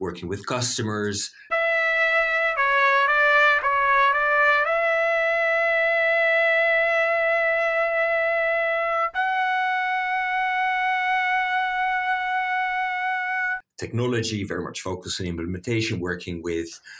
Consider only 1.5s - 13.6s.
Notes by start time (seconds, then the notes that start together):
1.50 E5
2.56 C#5
3.07 D5
3.62 C#5
4.13 D5
4.65 E5
9.13 F#5